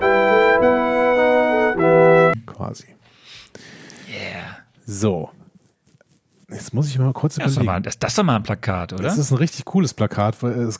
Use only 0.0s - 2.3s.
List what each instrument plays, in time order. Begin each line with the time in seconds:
0.00 tuba G3, trombone E4, horn B4, trumpet G5
0.29 tuba A3
0.60 tuba B3, trumpet F#5
1.16 trombone D#4
1.49 horn A4
1.74 tuba E3, horn G4, trumpet E5
1.81 trombone B3